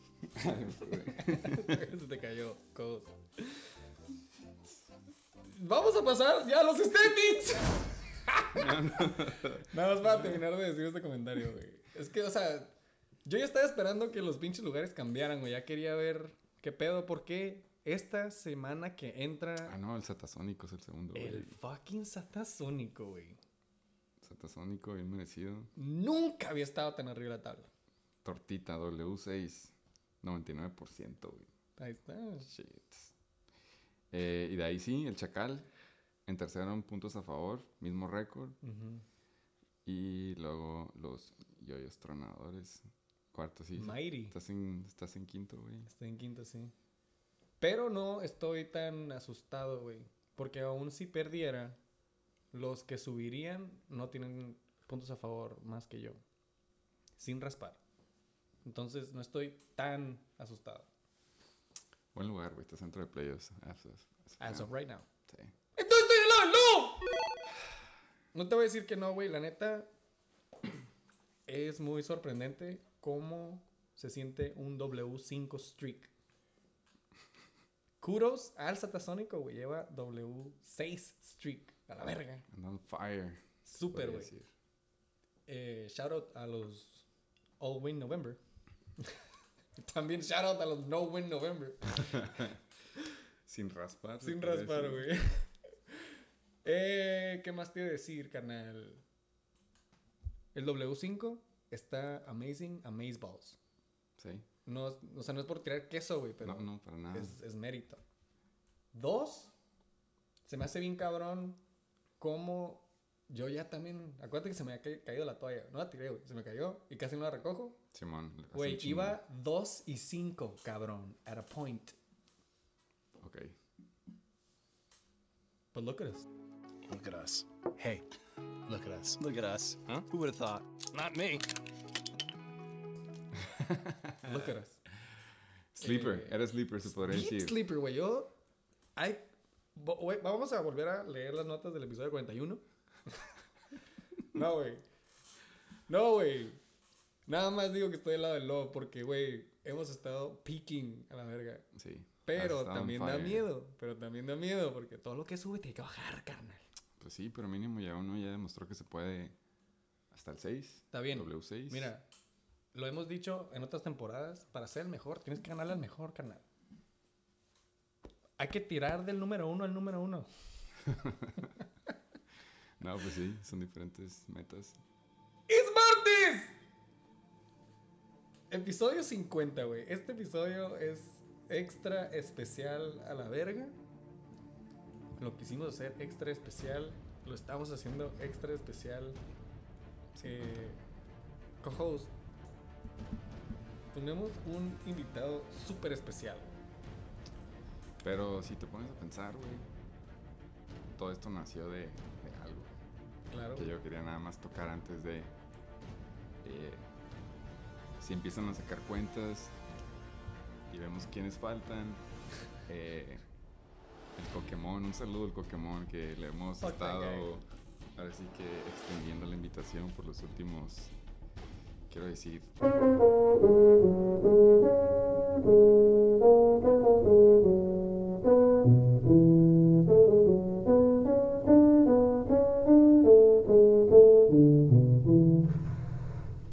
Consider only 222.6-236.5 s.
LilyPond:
\new Staff \with { instrumentName = "tuba" } { \time 4/4 \tempo 4 = 149 cis'8 c'8 ais4 gis4 fis4 | gis4 cis'2 gis4~ | gis4 ais4 b8 ais8 gis4 | fis2 b4 b,4 |
e2 a8 gis8 fis4 | b4 cis'4 d'4 b4 | cis'4 d'4 a4 gis4 | a4 d4 b,4 e4 | }